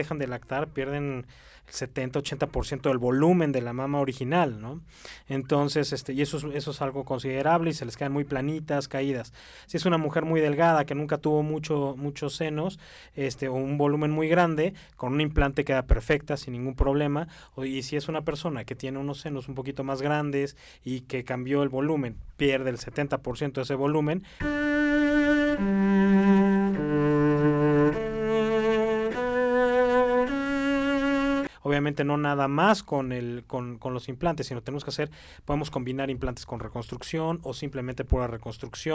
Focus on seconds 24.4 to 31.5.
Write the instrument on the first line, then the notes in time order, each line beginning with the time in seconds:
cello
24.41 D4
25.57 G3
26.76 D3
27.93 A3
29.14 B3
30.27 C#4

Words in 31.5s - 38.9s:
obviamente no nada más con, el, con, con los implantes, sino tenemos que hacer, podemos combinar implantes con reconstrucción o simplemente pura reconstrucción